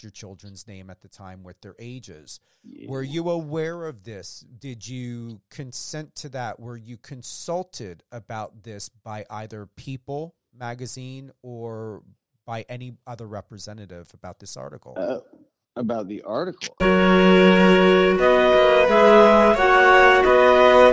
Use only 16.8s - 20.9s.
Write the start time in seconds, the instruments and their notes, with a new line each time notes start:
16.80 cello F#3, clarinet F#4 C#5, violin A#4
18.18 cello B3, violin B4, clarinet D#5
18.53 cello A#3
18.87 cello G#3, clarinet G#4 E5
19.54 cello A#3, clarinet F#4 F#5, violin C#5
20.23 cello B3, violin B4, clarinet D#5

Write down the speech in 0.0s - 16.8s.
your children's name at the time with their ages. Were you aware of this? Did you consent to that? Were you consulted about this by either People magazine or by any other representative about this article? Uh, about the article.